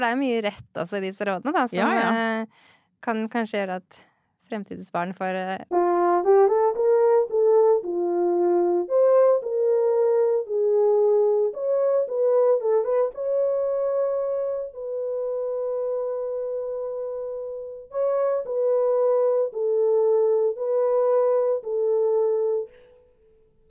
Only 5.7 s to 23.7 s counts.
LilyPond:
\new Staff \with { instrumentName = "horn" } { \time 4/4 \tempo 4 = 113 f'4 g'8 a'8 ais'4 a'4 | f'2 c''4 ais'4~ | ais'4 gis'2 cis''4 | b'4 a'8 b'8 cis''2~ |
cis''4 b'2.~ | b'2. cis''4 | b'2 a'2 | b'2 a'2 | }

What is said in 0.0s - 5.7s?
det er mye rett også i disse rådene, da, som Ja, ja. eh, kan kanskje gjøre at fremtidens barn får